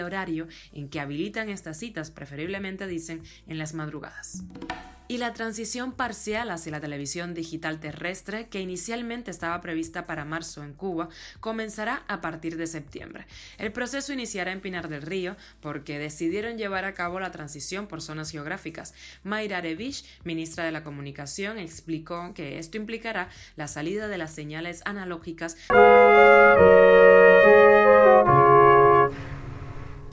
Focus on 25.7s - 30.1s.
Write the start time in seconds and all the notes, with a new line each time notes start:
25.70 G#3 G#4 B4 F5
26.14 C#5
26.56 F#3 A#4 D#5
27.42 G#3 G#4
27.83 C5
28.04 F#4
28.24 C#3 F4 G#4 C#5